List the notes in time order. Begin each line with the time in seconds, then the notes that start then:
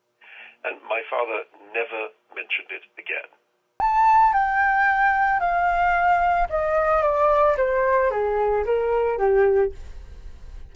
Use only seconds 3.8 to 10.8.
3.80 A5
4.33 G5
5.39 F5
6.49 D#5
7.02 D5
7.57 C5
8.10 G#4
8.65 A#4
9.17 G4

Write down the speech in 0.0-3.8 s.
And my father never mentioned it again.